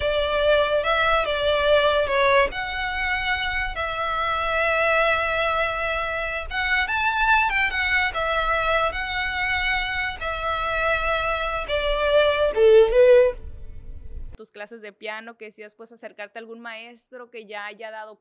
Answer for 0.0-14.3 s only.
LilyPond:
\new Staff \with { instrumentName = "violin" } { \time 4/4 \tempo 4 = 144 d''2 e''4 d''4~ | d''4 cis''4 fis''2~ | fis''4 e''2.~ | e''2.~ e''8 fis''8~ |
fis''8 a''4. g''8 fis''4 e''8~ | e''4. fis''2~ fis''8~ | fis''8 e''2.~ e''8 | d''2 a'4 b'4 | }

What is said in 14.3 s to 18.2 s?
tus clases de piano, que decías, pues acercarte a algún maestro que ya haya dado